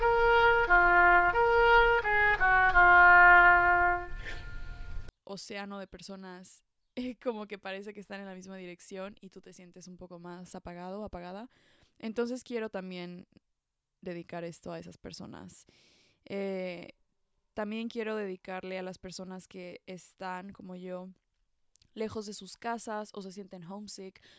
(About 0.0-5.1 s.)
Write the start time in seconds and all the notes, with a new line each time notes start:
0.00 A#4
0.67 F4
1.33 A#4
2.03 G#4
2.39 F#4
2.73 F4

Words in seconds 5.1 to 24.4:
océano de personas como que parece que están en la misma dirección y tú te sientes un poco más apagado, apagada. Entonces quiero también dedicar esto a esas personas. Eh, también quiero dedicarle a las personas que están, como yo, lejos de sus casas o se sienten homesick